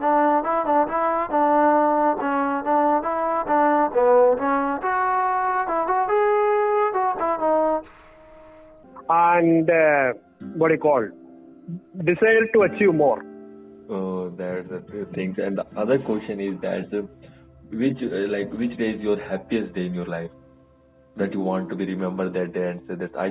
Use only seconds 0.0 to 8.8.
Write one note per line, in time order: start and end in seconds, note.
0.00 0.43 D4
0.43 0.65 E4
0.65 0.87 D4
0.87 1.30 E4
1.30 2.17 D4
2.20 2.64 C#4
2.64 3.02 D4
3.02 3.46 E4
3.47 3.91 D4
3.93 4.37 B3
4.37 4.81 C#4
4.82 5.67 F#4
5.67 5.87 E4
5.87 6.08 F#4
6.08 6.93 G#4
6.93 7.15 F#4
7.19 7.39 E4
7.39 7.83 D#4